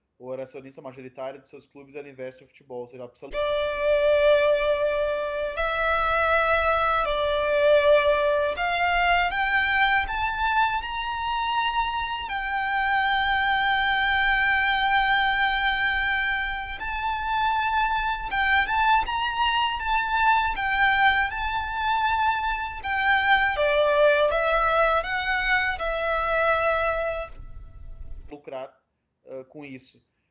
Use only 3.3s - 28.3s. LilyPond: \new Staff \with { instrumentName = "violin" } { \time 4/4 \tempo 4 = 80 d''2. e''4~ | e''4 d''2 f''4 | g''4 a''4 ais''2 | g''1~ |
g''2 a''2 | g''8 a''8 ais''4 a''4 g''4 | a''2 g''4 d''4 | e''4 fis''4 e''2 | }